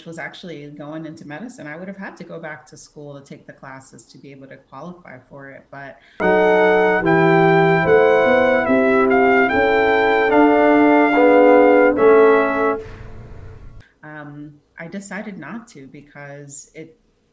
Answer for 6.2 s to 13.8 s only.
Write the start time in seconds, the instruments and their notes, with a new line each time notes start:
6.20 tuba F#3, trombone D#4, horn A4, trumpet F#5
6.99 tuba E3, trombone E4, horn G4, trumpet G5
7.82 tuba A3, horn C5, trumpet F#5
8.24 tuba B3
8.65 tuba C4, horn G4, trumpet E5
9.10 trumpet F5
9.49 tuba C#4, horn A4, trumpet G5
10.28 trombone D4, tuba D4, trumpet F5
11.13 trombone B3, horn G#4
11.94 tuba A3, trombone C#4, horn A4, trumpet E5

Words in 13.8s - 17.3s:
um, I decided not to because it